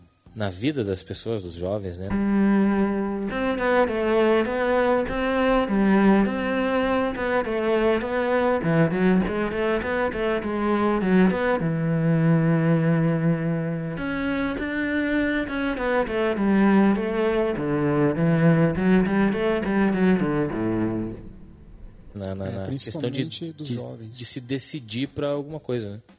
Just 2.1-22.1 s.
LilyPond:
\new Staff \with { instrumentName = "cello" } { \time 4/4 \tempo 4 = 101 g2 c'8 b8 a4 | b4 c'4 g4 c'4~ | c'8 b8 a4 b4 e8 fis8 | gis8 a8 b8 a8 gis4 fis8 b8 |
e1 | cis'4 d'4. cis'8 b8 a8 | g4 a4 d4 e4 | fis8 g8 a8 g8 fis8 d8 a,4 | }